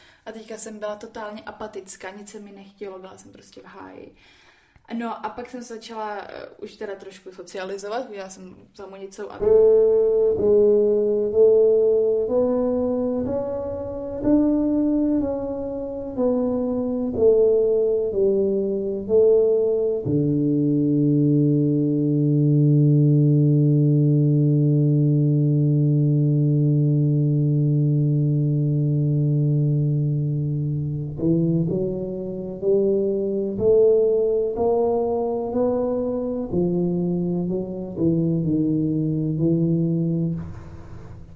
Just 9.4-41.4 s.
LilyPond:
\new Staff \with { instrumentName = "tuba" } { \time 4/4 \tempo 4 = 62 a4 gis4 a4 b4 | cis'4 d'4 cis'4 b4 | a4 g4 a4 d4~ | d1~ |
d1~ | d2~ d8 e8 fis4 | g4 a4 ais4 b4 | f4 fis8 e8 dis4 e4 | }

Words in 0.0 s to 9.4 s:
A teďka jsem byla totálně apatická, nic se mi nechtělo, byla jsem prostě v háji. No a pak jsem se začala uh, už teda trošku socializovat, udělala jsem samonicou a